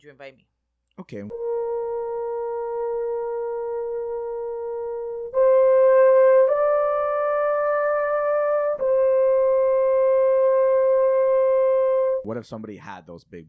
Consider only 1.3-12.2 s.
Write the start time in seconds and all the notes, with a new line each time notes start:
1.30 A#4
5.33 C5
6.48 D5
8.79 C5